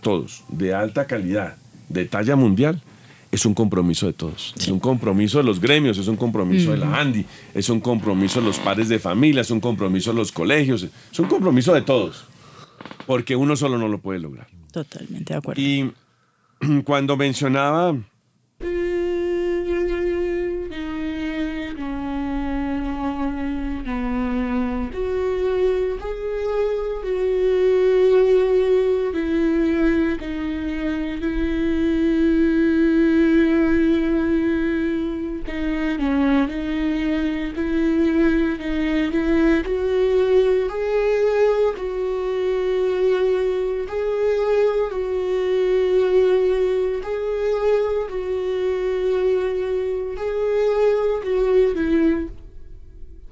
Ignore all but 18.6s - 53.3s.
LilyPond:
\new Staff \with { instrumentName = "viola" } { \time 4/4 \tempo 4 = 57 f'2 dis'4 cis'4~ | cis'4 b4 fis'4 gis'4 | fis'2 e'4 dis'4 | e'1 |
dis'8 cis'8 dis'4 e'4 dis'8 e'8 | fis'4 gis'4 fis'2 | gis'4 fis'2 gis'4 | fis'2 gis'4 fis'8 e'8 | }